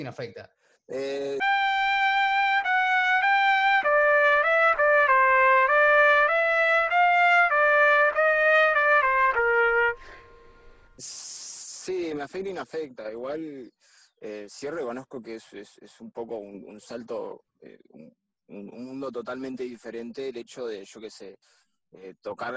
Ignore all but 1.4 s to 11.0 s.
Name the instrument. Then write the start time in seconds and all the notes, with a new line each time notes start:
trumpet
1.40 G5
2.64 F#5
3.22 G5
3.84 D5
4.43 E5
4.77 D5
5.08 C5
5.67 D5
6.28 E5
6.90 F5
7.50 D5
8.14 D#5
8.74 D5
9.02 C5
9.35 A#4